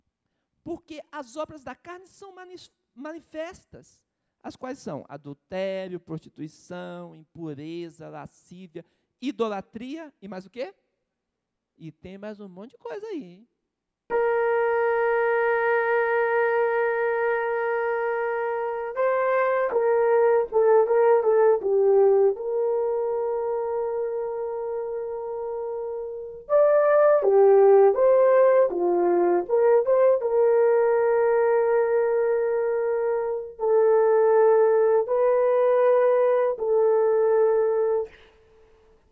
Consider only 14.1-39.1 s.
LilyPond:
\new Staff \with { instrumentName = "horn" } { \time 4/4 \tempo 4 = 80 ais'1~ | ais'2~ ais'8 c''4 ais'8~ | ais'8 a'8 ais'8 a'8 g'4 ais'4~ | ais'1~ |
ais'8 d''4 g'4 c''4 f'8~ | f'8 ais'8 c''8 ais'2~ ais'8~ | ais'2 a'2 | b'2 a'2 | }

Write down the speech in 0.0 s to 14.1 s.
Porque as obras da carne são manifestas, as quais são adultério, prostituição, impureza, lascívia, idolatria e mais o quê? E tem mais um monte de coisa aí.